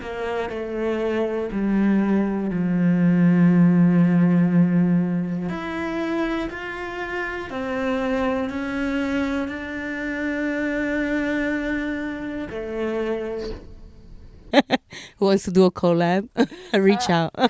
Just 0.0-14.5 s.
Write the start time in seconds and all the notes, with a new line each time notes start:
0.00 A#3
0.49 A3
1.52 G3
2.50 F3
5.49 E4
6.50 F4
7.50 C4
8.50 C#4
9.48 D4
12.50 A3